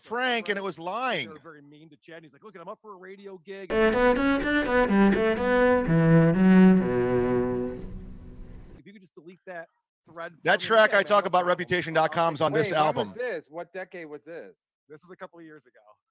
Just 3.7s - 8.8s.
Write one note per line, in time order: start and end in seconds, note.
3.70 3.92 A3
3.92 4.16 B3
4.16 4.40 C#4
4.43 4.65 D4
4.65 4.88 B3
4.88 5.12 G3
5.14 5.37 A3
5.37 5.85 B3
5.87 6.34 E3
6.34 6.80 F#3
6.80 7.76 B2